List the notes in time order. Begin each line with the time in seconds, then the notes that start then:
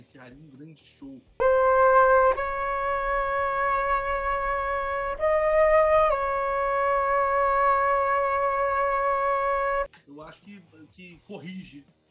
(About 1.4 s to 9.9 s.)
1.40 C5
2.35 C#5
5.18 D#5
6.10 C#5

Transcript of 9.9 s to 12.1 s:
Eu acho que, que corrige